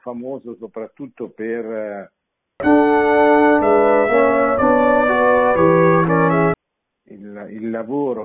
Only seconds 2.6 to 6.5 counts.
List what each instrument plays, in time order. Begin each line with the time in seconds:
2.60 trombone D4, tuba D4, horn A4, trumpet F#5
3.60 tuba G#3, horn B4, trumpet E5
4.08 tuba A#3, trombone C#4, horn C#5
4.57 tuba B3, trombone D4, trumpet D5
5.08 trombone F#4, horn B4
5.55 tuba E3, trombone G4, trumpet C#5
6.06 trombone C#4, horn A#4, trumpet D5
6.29 horn G#4, trumpet E5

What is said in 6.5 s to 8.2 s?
il, il, lavoro